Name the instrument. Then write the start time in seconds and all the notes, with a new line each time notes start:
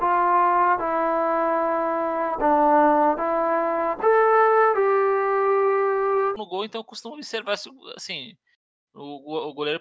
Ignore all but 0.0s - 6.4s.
trombone
0.00 F4
0.79 E4
2.40 D4
3.17 E4
4.02 A4
4.75 G4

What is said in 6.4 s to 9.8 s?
no gol, então eu costumo observar assim. O, o goleiro,